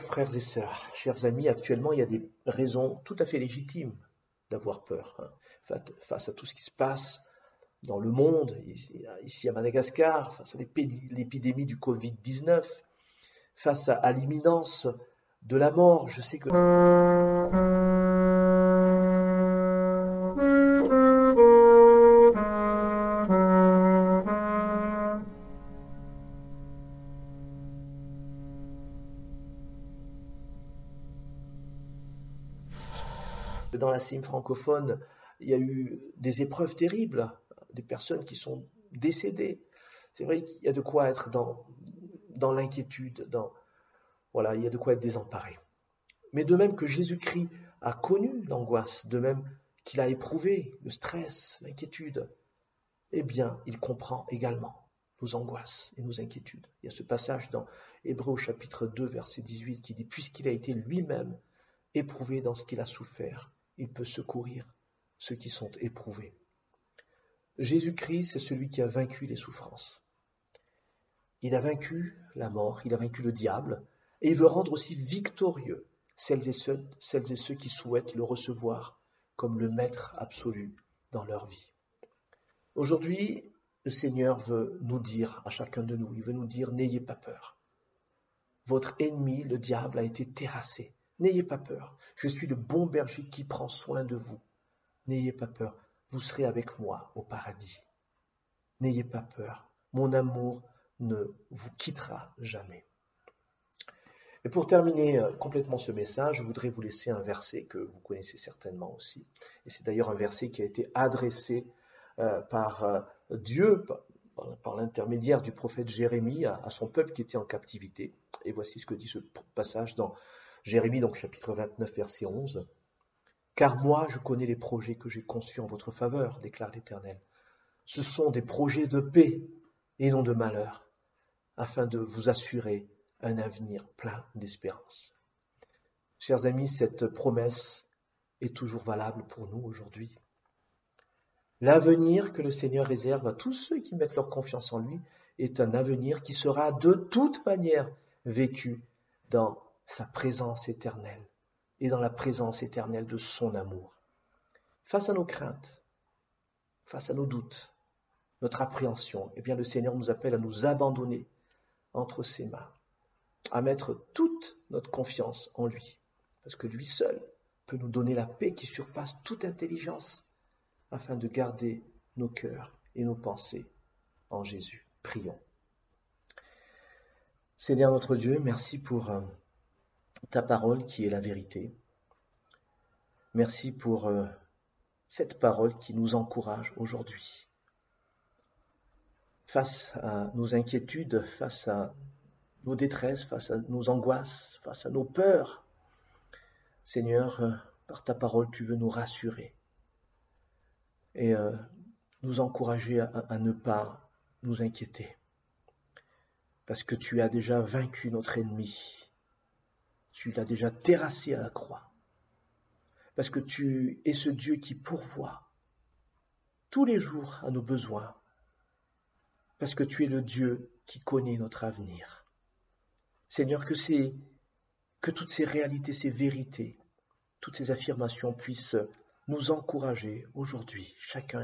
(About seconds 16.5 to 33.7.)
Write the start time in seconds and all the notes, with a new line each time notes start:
16.50 F3
17.52 F#3
20.34 C#4
20.88 C4
21.35 A#3
22.33 G#3
23.27 F#3
24.25 G#3
25.21 C#3